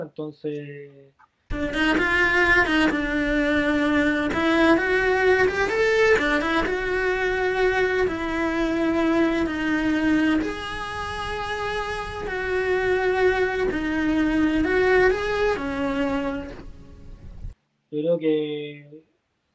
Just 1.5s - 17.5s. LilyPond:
\new Staff \with { instrumentName = "cello" } { \time 4/4 \tempo 4 = 128 d'8 dis'8 f'4. dis'8 d'4~ | d'2 e'4 fis'4~ | fis'8 g'8 a'4 d'8 e'8 fis'4~ | fis'2 e'2~ |
e'4 dis'2 gis'4~ | gis'2. fis'4~ | fis'2 dis'2 | fis'4 gis'4 cis'2 | }